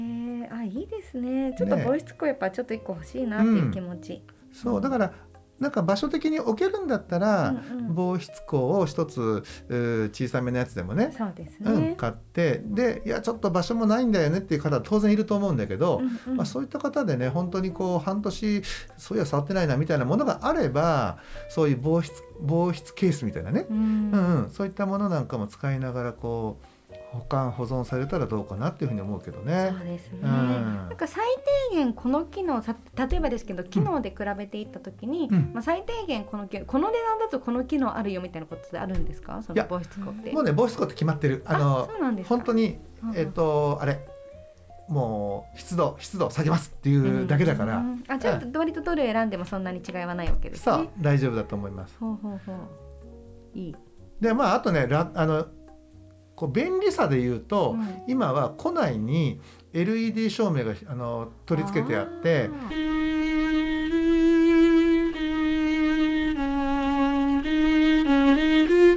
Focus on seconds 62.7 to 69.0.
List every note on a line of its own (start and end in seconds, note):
62.70 63.90 D#4
63.90 65.12 E4
65.14 66.35 D#4
66.35 67.42 C#4
67.44 68.05 D#4
68.05 68.35 C#4
68.35 68.66 D#4
68.68 68.96 F4